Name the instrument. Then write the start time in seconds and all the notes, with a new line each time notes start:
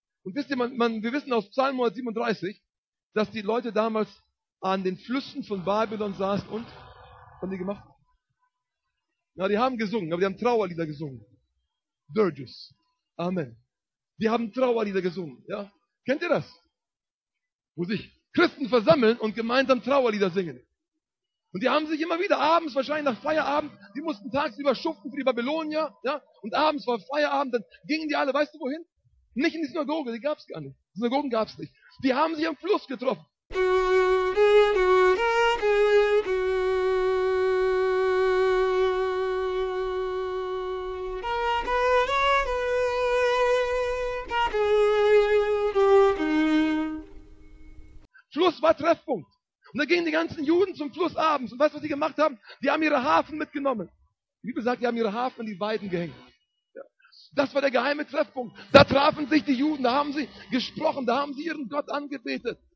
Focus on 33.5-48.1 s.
violin
33.54 F#4
34.35 G#4
34.75 F#4
35.16 A#4
35.60 G#4
36.25 F#4
41.22 A#4
41.66 B4
42.07 C#5
42.45 B4
44.29 A#4
44.52 G#4
45.73 G4
46.17 D#4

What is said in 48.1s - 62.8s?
Fluss war Treffpunkt. Und da gingen die ganzen Juden zum Fluss abends. Und weißt du, was sie gemacht haben? Die haben ihre Hafen mitgenommen. Die Bibel sagt, die haben ihre Hafen an die Weiden gehängt. Das war der geheime Treffpunkt. Da trafen sich die Juden, da haben sie gesprochen, da haben sie ihren Gott angebetet.